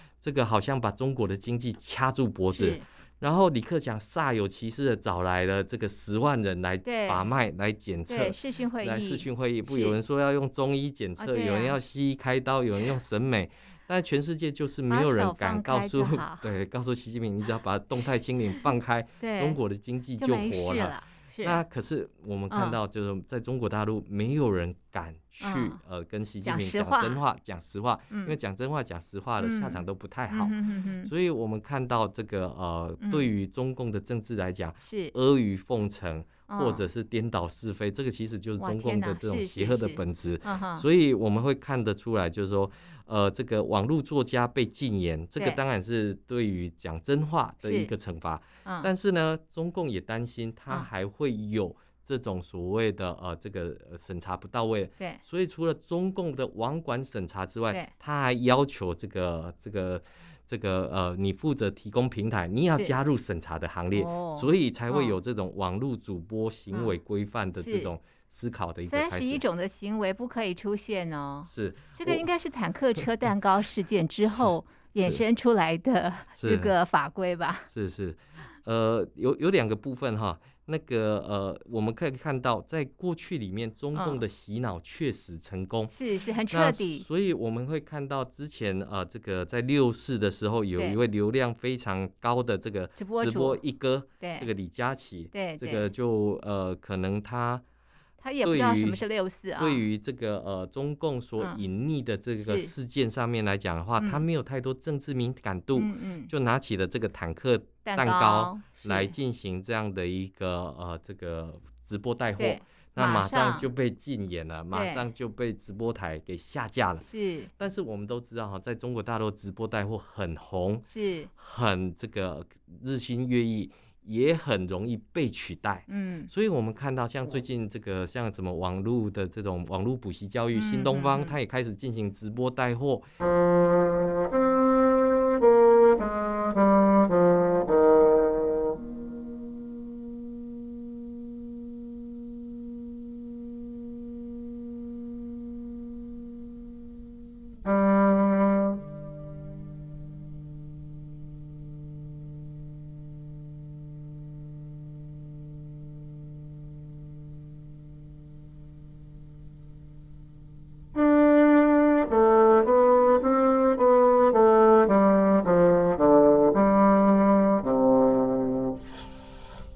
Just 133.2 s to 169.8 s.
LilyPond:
\new Staff \with { instrumentName = "bassoon" } { \time 4/4 \tempo 4 = 54 f4 c'4 ais8 gis8 g8 f8 | dis4 ais2.~ | ais1~ | ais4 g4 d2~ |
d1~ | d1~ | d4 d'4 a8 b8 c'8 b8 | a8 g8 f8 d8 g4 c4 | }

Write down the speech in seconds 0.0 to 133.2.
这个好像把中国的经济掐住脖子，然后李克强煞有其事的找来了这个十万人来把脉、来检测、视讯会议、来视讯会议。不，有人说要用中医检测，是。有人要西医开刀，有人用审美，啊、但全世界就是没有人敢告诉，对，告诉习近平，你只要把动态清零放开， 对。中国的经济就活了。那可是我们看到，就是在中国大陆，没有人敢去呃跟习近平讲真话，讲实话，因为讲真话、讲实话的下场都不太好。所以我们看到这个呃，对于中共的政治来讲，是。阿谀奉承或者是颠倒是非，这个其实就是中共的这种邪恶的本质。所以我们会看得出来，就是说，呃，这个网络作家被禁言，这个当然是对于讲真话的一个惩罚。但是呢，中共也担心他还会有。这种所谓的呃，这个审查不到位，对，所以除了中共的网管审查之外，对。他还要求这个这个这个呃，你负责提供平台，你要加入审查的行列，所以才会有这种网络主播行为规范的这种思考的一个。三十一种的行为不可以出现哦，是。这个应该是坦克车蛋糕事件之后衍生出来的这个法规吧？是是，是，呃，有有两个部分哈。那个呃，我们可以看到，在过去里面，中共的洗脑确实成功，哦、是是很彻底。所以我们会看到之前呃，这个在六四的时候，有一位流量非常高的这个直播一哥，对这个李佳琦，对这个就呃，可能他。他也不知道什么是六四啊。对于这个呃中共所隐匿的这个事件上面来讲的话，他没有太多政治敏感度，就拿起了这个坦克蛋糕来进行这样的一个呃这个直播带货，那马上。就被禁言了，马上就被直播台给下架了。是，但是我们都知道哈，在中国大陆直播带货很红，是。很这个日新月异。也很容易被取代，嗯，所以我们看到像最近这个像什么网络的这种网络补习教育，新东方它也开始进行直播带货，